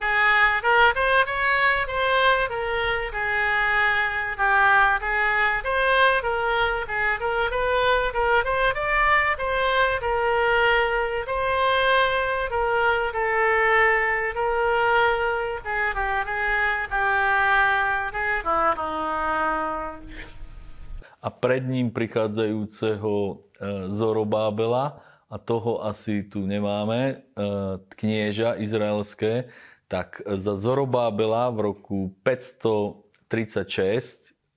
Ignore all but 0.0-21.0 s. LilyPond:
\new Staff \with { instrumentName = "oboe" } { \time 4/4 \tempo 4 = 96 gis'4 ais'8 c''8 cis''4 c''4 | ais'4 gis'2 g'4 | gis'4 c''4 ais'4 gis'8 ais'8 | b'4 ais'8 c''8 d''4 c''4 |
ais'2 c''2 | ais'4 a'2 ais'4~ | ais'4 gis'8 g'8 gis'4 g'4~ | g'4 gis'8 e'8 dis'2 | }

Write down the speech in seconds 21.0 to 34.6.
a pred ním prichádzajúceho E, Zorobábela. A toho asi tu nemáme, e, knieža izraelské, tak za Zorobábela v roku 536,